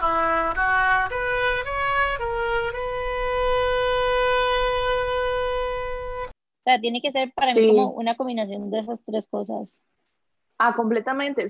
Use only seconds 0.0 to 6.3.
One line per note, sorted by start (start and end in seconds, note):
0.00 0.55 E4
0.55 1.09 F#4
1.10 1.65 B4
1.65 2.19 C#5
2.19 2.72 A#4
2.72 6.27 B4